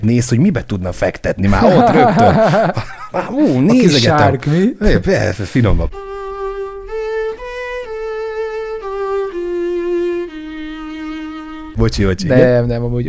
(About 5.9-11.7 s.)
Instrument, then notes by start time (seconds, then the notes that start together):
viola
5.92 G4
6.88 A4
7.38 B4
7.85 A4
8.81 G4
9.32 F4
10.28 D#4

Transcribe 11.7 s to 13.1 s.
bocsi, bocsi. Nem, nem, amúgy